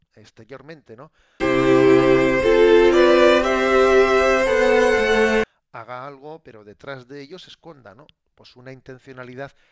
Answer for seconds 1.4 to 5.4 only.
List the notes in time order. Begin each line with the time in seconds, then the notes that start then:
1.40 C3 E4 G4 C5
2.42 C4 F4 A4
2.91 B4 D5
3.41 G4 C5 E5
4.45 B3 A4 F#5
4.96 A3